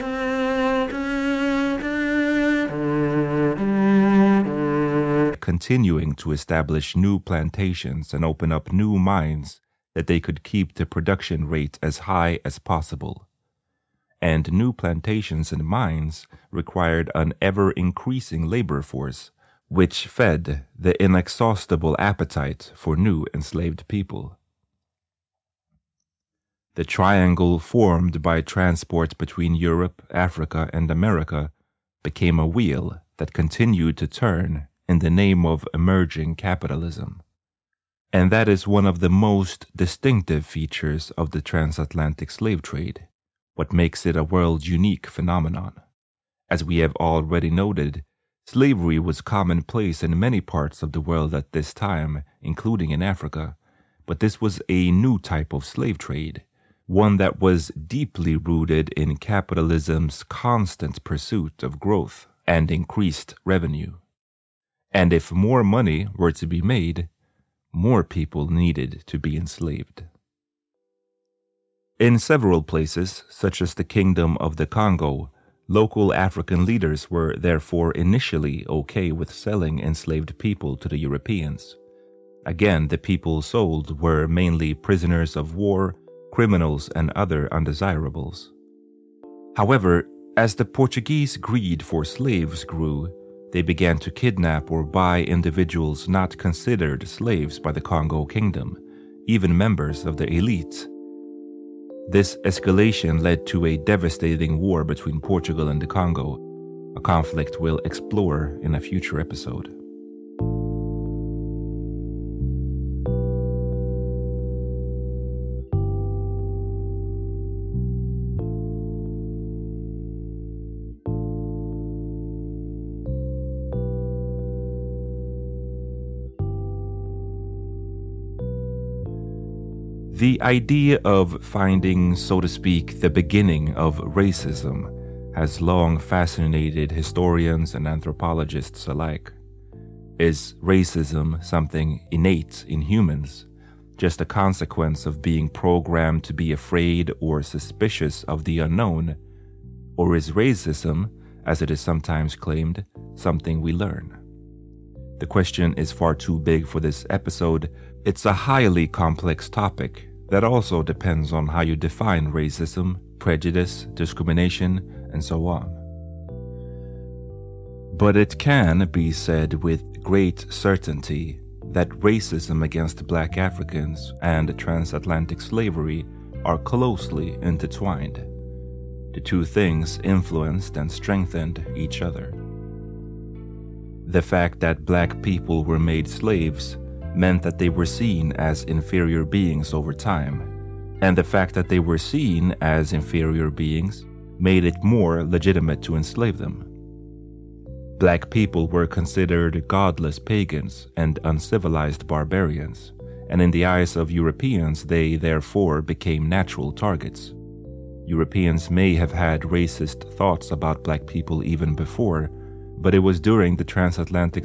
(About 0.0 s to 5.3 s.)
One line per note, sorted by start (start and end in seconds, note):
0.00 0.88 C4
0.90 1.78 C#4
1.81 2.69 D4
2.69 3.56 D3
3.56 4.44 G3
4.44 5.33 D3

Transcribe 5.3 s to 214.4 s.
continuing to establish new plantations and open up new mines that they could keep the production rate as high as possible. And new plantations and mines required an ever increasing labor force, which fed the inexhaustible appetite for new enslaved people. The triangle formed by transport between Europe, Africa, and America became a wheel that continued to turn in the name of emerging capitalism. And that is one of the most distinctive features of the transatlantic slave trade, what makes it a world unique phenomenon. As we have already noted, slavery was commonplace in many parts of the world at this time, including in Africa, but this was a new type of slave trade, one that was deeply rooted in capitalism's constant pursuit of growth and increased revenue. And if more money were to be made, more people needed to be enslaved. In several places, such as the Kingdom of the Congo, local African leaders were therefore initially okay with selling enslaved people to the Europeans. Again, the people sold were mainly prisoners of war, criminals, and other undesirables. However, as the Portuguese greed for slaves grew, they began to kidnap or buy individuals not considered slaves by the Congo Kingdom, even members of the elite. This escalation led to a devastating war between Portugal and the Congo, a conflict we'll explore in a future episode. The idea of finding, so to speak, the beginning of racism has long fascinated historians and anthropologists alike. Is racism something innate in humans, just a consequence of being programmed to be afraid or suspicious of the unknown? Or is racism, as it is sometimes claimed, something we learn? The question is far too big for this episode. It's a highly complex topic that also depends on how you define racism, prejudice, discrimination, and so on. But it can be said with great certainty that racism against black Africans and transatlantic slavery are closely intertwined. The two things influenced and strengthened each other. The fact that black people were made slaves meant that they were seen as inferior beings over time, and the fact that they were seen as inferior beings made it more legitimate to enslave them. Black people were considered godless pagans and uncivilized barbarians, and in the eyes of Europeans, they therefore became natural targets. Europeans may have had racist thoughts about black people even before, but it was during the transatlantic